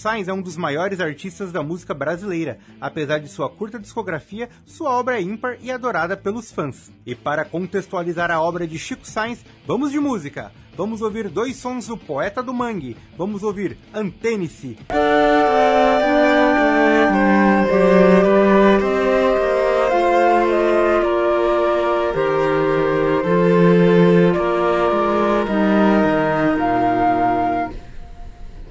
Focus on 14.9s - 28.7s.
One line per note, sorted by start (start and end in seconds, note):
14.90 15.46 D4
14.90 16.02 A4
14.90 17.12 D5
14.90 15.99 F#5
15.46 16.00 C4
15.99 16.56 B3
15.99 17.69 D4
15.99 17.65 G5
16.58 17.08 A3
17.08 17.64 G3
17.08 18.23 C5
17.68 18.24 F#3
17.68 19.91 G4
17.68 18.80 D5
18.23 18.80 G3
18.23 18.78 B4
18.78 19.36 C4
18.78 21.01 C5
18.78 19.89 D#5
19.37 19.91 A#3
19.89 21.02 A3
19.89 22.12 F4
19.89 20.45 F5
20.49 21.02 D#5
21.02 22.13 A#3
21.02 23.23 A#4
21.02 22.13 D5
22.12 23.24 D#3
22.12 23.24 G4
22.12 24.33 C5
23.23 24.35 F3
23.23 25.47 F4
23.23 24.34 A4
24.33 24.91 A#3
24.33 27.71 A#4
24.33 25.44 D5
24.91 25.46 G#3
25.46 26.03 G3
25.46 27.69 D#4
25.46 26.57 D#5
26.04 26.56 D#3
26.56 27.67 A#2
26.56 27.70 F5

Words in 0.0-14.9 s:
Sainz é um dos maiores artistas da música brasileira. Apesar de sua curta discografia, sua obra é ímpar e adorada pelos fãs. E para contextualizar a obra de Chico Sainz, vamos de música. Vamos ouvir dois sons do Poeta do Mangue. Vamos ouvir Antênice,